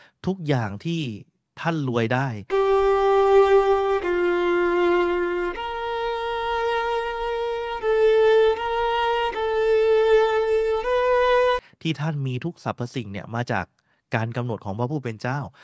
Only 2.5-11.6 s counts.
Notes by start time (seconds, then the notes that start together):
2.50 G4
4.02 F4
5.55 A#4
7.80 A4
8.56 A#4
9.34 A4
10.83 B4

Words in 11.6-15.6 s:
ที่ท่านมีทุกสรรพสิ่งเนี่ยมาจากการกำหนดของพระผู้เป็นเจ้า